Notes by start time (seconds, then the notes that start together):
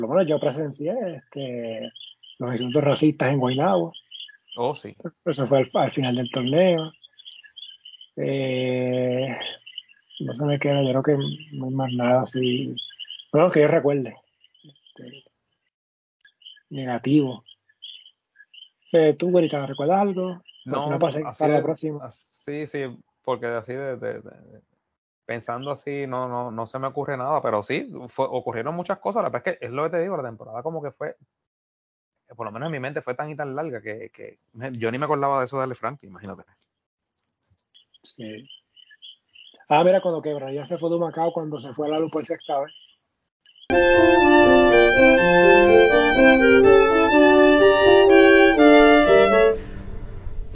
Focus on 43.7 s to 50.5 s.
43.70 F4 C5 A5
43.97 E4
44.19 D4 D5
44.45 C4
44.70 A#3 G5
44.93 C4 E4 C5
45.17 F3 F4 A5
45.42 G3
45.66 A3 G5
45.89 A#3 D4 D5
46.14 C4 E4 C5
46.39 G4 A#4
46.62 C#4 A4 A5
46.90 E4
47.10 D4 F#4 D5
47.58 G4 A#5
47.85 F4
48.06 E4 C#5 G5
48.53 D4 A4 D5 F5
49.05 G3 A#4 E5
49.29 A3 A4 C#5